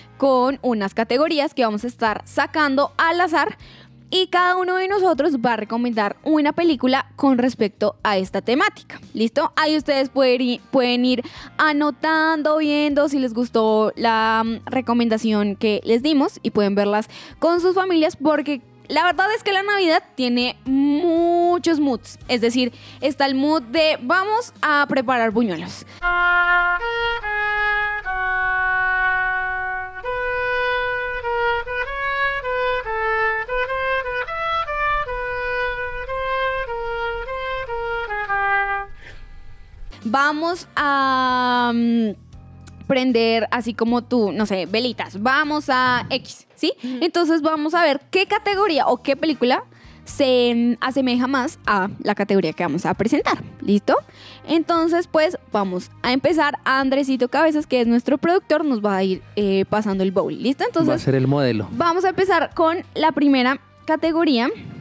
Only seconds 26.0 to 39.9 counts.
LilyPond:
\new Staff \with { instrumentName = "oboe" } { \time 4/4 \tempo 4 = 149 f'2 ais'4 gis'4~ | gis'4 fis'2.~ | fis'2 b'2~ | b'4 ais'4 b'8 cis''4. |
b'4 a'4. b'8 c''4 | b'8 e''4 d''4 b'4.~ | b'4 c''4. ais'4. | c''4 ais'4 gis'8 g'4. | }